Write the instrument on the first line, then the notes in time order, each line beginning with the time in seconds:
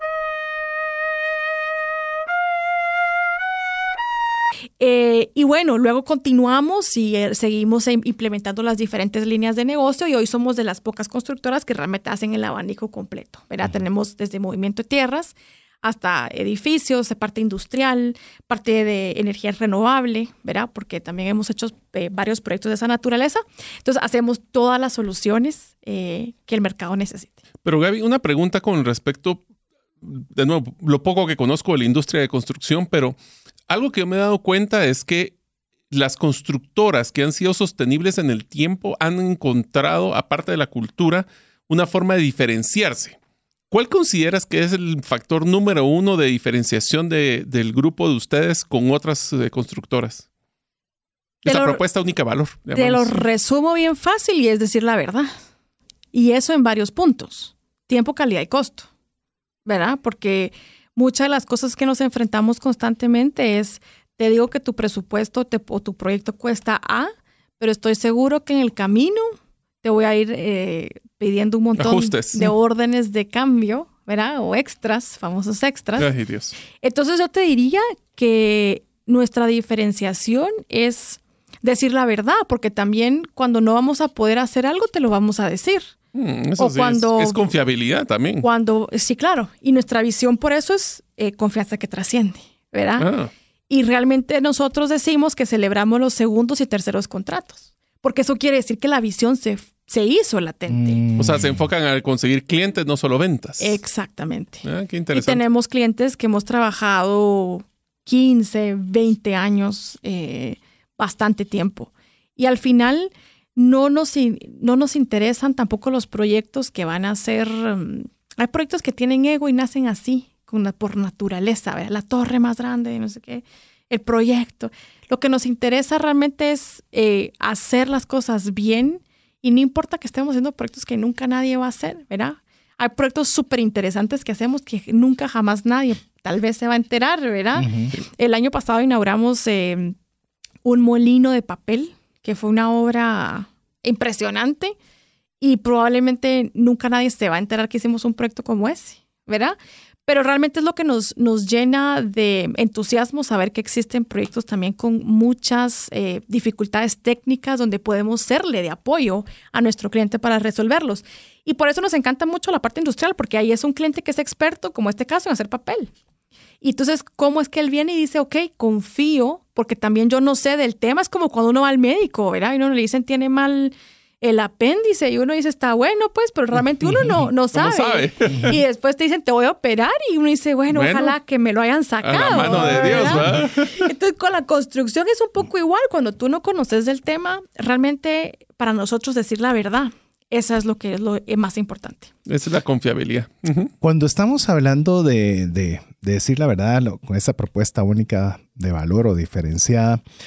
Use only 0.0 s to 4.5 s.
trumpet
0.00 D#5
2.27 F5
3.39 F#5
3.97 A#5